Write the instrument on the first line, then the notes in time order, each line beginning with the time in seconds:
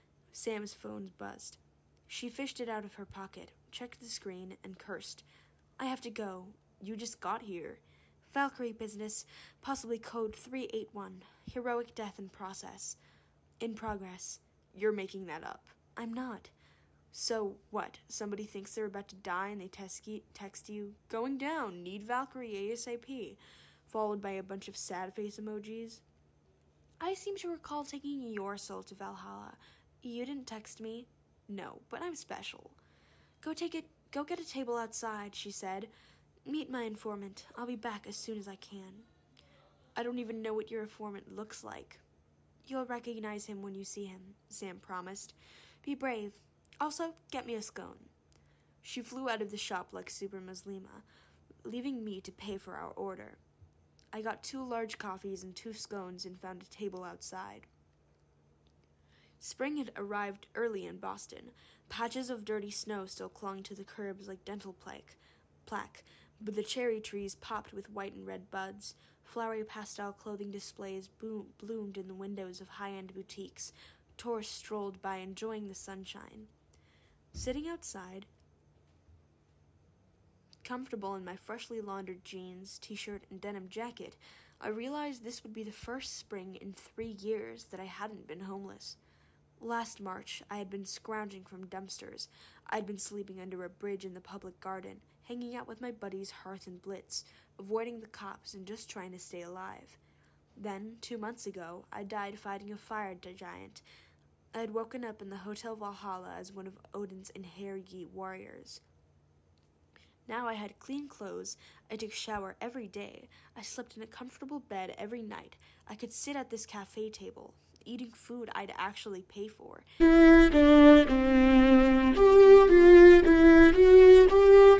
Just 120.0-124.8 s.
viola
120.00 E4
120.52 D4
121.07 C4
122.15 G4
122.68 F4
123.24 E4
123.73 F#4
124.29 G4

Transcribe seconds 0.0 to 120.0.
Sam's phone buzzed. She fished it out of her pocket, checked the screen, and cursed. I have to go. You just got here. Valkyrie business, possibly code 381. Heroic death in process. In progress. You're making that up. I'm not. So what? Somebody thinks they're about to die and they text you, going down, need Valkyrie ASAP, followed by a bunch of sad face emojis. I seem to recall taking your soul to Valhalla. You didn't text me. No, but I'm special. Go take it. Go get a table outside, she said. Meet my informant. I'll be back as soon as I can. I don't even know what your informant looks like. You'll recognize him when you see him, Sam promised. Be brave. Also, get me a scone. She flew out of the shop like Super Muslima, leaving me to pay for our order. I got two large coffees and two scones and found a table outside. Spring had arrived early in Boston. Patches of dirty snow still clung to the curbs like dental plaque, plaque, but the cherry trees popped with white and red buds. Flowery pastel clothing displays boom- bloomed in the windows of high end boutiques. Tourists strolled by enjoying the sunshine. Sitting outside, comfortable in my freshly laundered jeans, t shirt, and denim jacket, I realized this would be the first spring in three years that I hadn't been homeless. Last March, I had been scrounging from dumpsters. I had been sleeping under a bridge in the public garden, hanging out with my buddies Hearth and Blitz, avoiding the cops and just trying to stay alive. Then, two months ago, I died fighting a fire giant. I had woken up in the Hotel Valhalla as one of Odin's Einherji warriors. Now I had clean clothes. I took shower every day. I slept in a comfortable bed every night. I could sit at this cafe table, eating food I'd actually pay for,